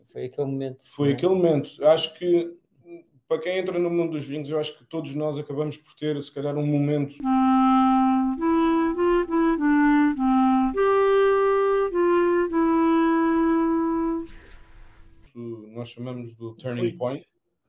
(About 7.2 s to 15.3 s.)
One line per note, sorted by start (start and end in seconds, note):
7.20 8.37 C4
8.37 8.94 E4
8.94 9.24 F4
9.27 9.57 E4
9.57 10.14 D4
10.14 10.73 C4
10.73 11.91 G4
11.91 12.48 F4
12.48 14.25 E4